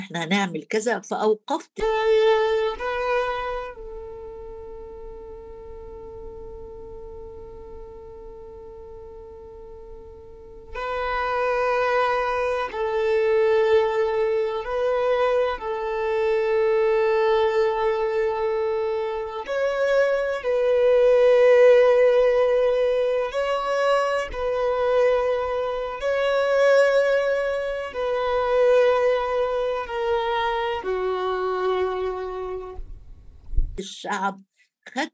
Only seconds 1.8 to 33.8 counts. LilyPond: \new Staff \with { instrumentName = "violin" } { \time 4/4 \tempo 4 = 62 a'4 b'4 a'2~ | a'1~ | a'4~ a'16 b'2 a'8.~ | a'4~ a'16 b'4 a'4.~ a'16~ |
a'2~ a'16 cis''4 b'8.~ | b'2~ b'16 cis''4 b'8.~ | b'4 cis''2 b'4~ | b'4 ais'4 fis'2 | }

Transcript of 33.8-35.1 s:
الشعب خد